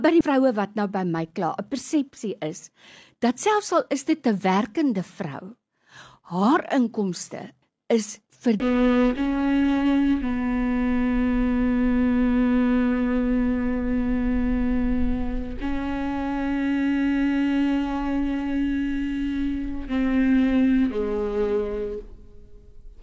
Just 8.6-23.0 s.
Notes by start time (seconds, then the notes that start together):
8.60 B3
9.16 C#4
10.21 B3
15.60 C#4
19.87 C4
20.91 G#3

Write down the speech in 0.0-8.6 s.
by die vroue wat nou by my kla, 'n persepsie is dat selfs al is dit 'n werkende vrou haar inkomste is vir